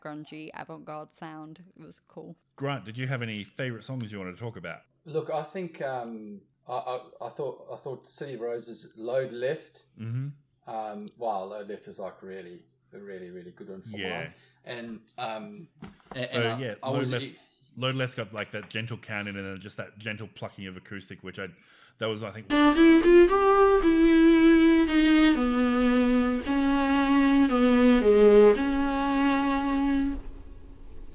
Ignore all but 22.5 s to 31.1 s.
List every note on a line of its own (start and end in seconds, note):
22.50 22.75 D4
22.75 23.01 E4
23.04 23.28 F4
23.28 23.81 G4
23.83 24.87 E4
24.87 25.35 D#4
25.35 26.40 B3
26.46 27.49 C#4
27.49 28.01 B3
28.01 28.54 G#3
28.56 30.14 C#4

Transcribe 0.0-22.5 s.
grungy avant-garde sound. It was cool. Grant, did you have any favorite songs you wanted to talk about? Look, I think um, I, I, I thought I thought City of Roses load left. Mm-hmm. Um, wow, load left is like really, a really, really good one for Yeah. mine. And um, and, So and I, yeah, I Load was Left, Load Left's got like that gentle count in and then just that gentle plucking of acoustic, which I that was I think